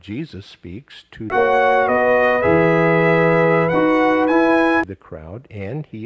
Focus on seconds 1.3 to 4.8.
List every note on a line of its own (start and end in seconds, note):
1.30 1.87 A#3
1.30 2.42 F#4
1.30 1.86 C#5
1.30 1.87 F#5
1.86 2.44 B3
1.86 4.83 B4
1.86 2.42 D#5
2.42 3.71 E3
2.42 3.69 G#4
2.42 3.69 E5
3.69 4.28 D#4
3.69 4.29 F#4
3.69 4.25 F#5
4.27 4.84 E4
4.27 4.83 G#5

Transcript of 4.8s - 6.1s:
the crowd and he